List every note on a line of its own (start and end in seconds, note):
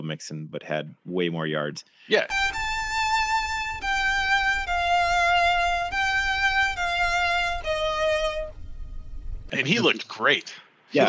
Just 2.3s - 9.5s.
2.30 2.51 G5
2.53 3.80 A5
3.81 4.66 G5
4.66 5.91 F5
5.91 6.76 G5
6.76 7.61 F5
7.64 8.49 D#5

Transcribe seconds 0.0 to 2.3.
Mixon, but had way more yards. Yeah,